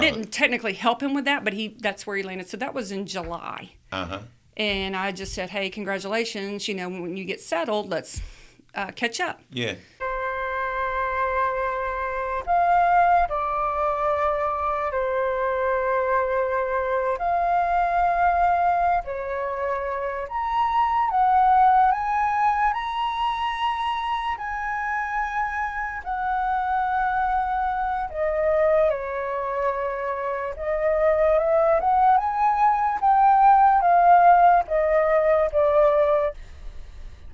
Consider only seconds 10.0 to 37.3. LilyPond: \new Staff \with { instrumentName = "flute" } { \time 4/4 \tempo 4 = 73 c''2. f''4 | d''2 c''2~ | c''8. f''2~ f''16 cis''4~ | cis''8 ais''4 fis''4 gis''4 ais''8~ |
ais''4. gis''2 fis''8~ | fis''2 dis''4 cis''4~ | cis''4 dis''4 e''8 fis''8 gis''4 | g''4 f''4 dis''4 d''4 | }